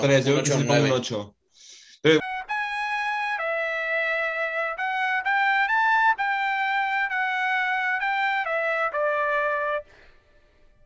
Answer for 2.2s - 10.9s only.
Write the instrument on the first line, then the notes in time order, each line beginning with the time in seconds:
trumpet
2.20 F#5
2.47 G#5
3.38 E5
4.77 F#5
5.24 G5
5.68 A5
6.17 G5
7.09 F#5
8.00 G5
8.45 E5
8.92 D5